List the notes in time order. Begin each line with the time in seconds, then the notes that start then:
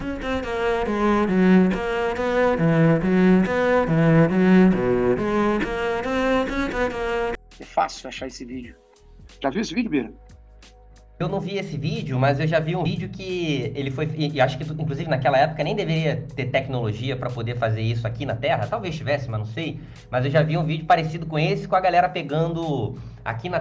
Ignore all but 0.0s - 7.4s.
0.00 C#4
0.22 C4
0.43 A#3
0.86 G#3
1.28 F#3
1.74 A#3
2.16 B3
2.58 E3
3.02 F#3
3.46 B3
3.87 E3
4.29 F#3
4.74 B2
5.17 G#3
5.63 A#3
6.03 C4
6.49 C#4
6.71 B3
6.90 A#3